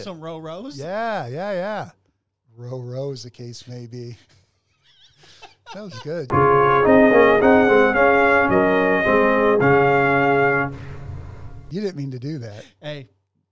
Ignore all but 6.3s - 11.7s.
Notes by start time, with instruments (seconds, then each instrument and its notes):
6.30 tuba C#3, trombone F4, horn G#4, trumpet C#5
6.83 tuba C4, trombone D#4, trumpet D#5
7.12 tuba A#3, trombone C#4
7.41 tuba C4, trombone D#4, trumpet F#5
7.67 tuba G#3, trombone C4
7.93 trombone C#4, tuba C#4, trumpet F5
8.49 tuba F#3, horn A#4, trumpet D#5
9.03 tuba G#3, trombone C4, horn G#4
9.60 tuba C#3, trombone C#4, trumpet F5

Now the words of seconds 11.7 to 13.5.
You didn't mean to do that. Hey,